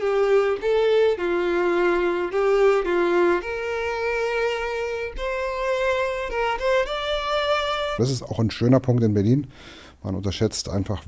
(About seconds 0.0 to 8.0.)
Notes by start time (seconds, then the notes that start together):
0.00 G4
0.61 A4
1.18 F4
2.31 G4
2.85 F4
3.41 A#4
5.17 C5
6.30 A#4
6.58 C5
6.85 D5